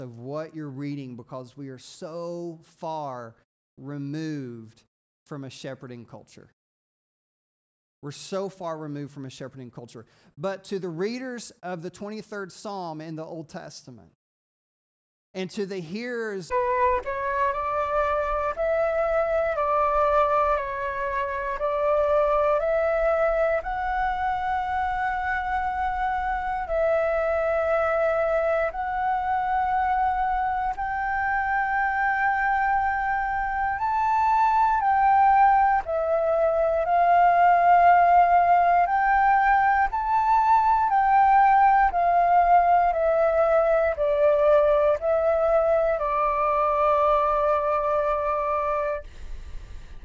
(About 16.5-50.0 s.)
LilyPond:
\new Staff \with { instrumentName = "flute" } { \time 4/4 \tempo 4 = 59 b'8 cis''8 d''4 e''4 d''4 | cis''4 d''4 e''4 fis''4~ | fis''2 e''2 | fis''2 g''2~ |
g''4 a''4 g''4 e''4 | f''2 g''4 a''4 | g''4 f''4 e''4 d''4 | e''4 d''2. | }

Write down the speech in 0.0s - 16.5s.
of what you're reading because we are so far removed from a shepherding culture. We're so far removed from a shepherding culture. But to the readers of the 23rd Psalm in the Old Testament, and to the hearers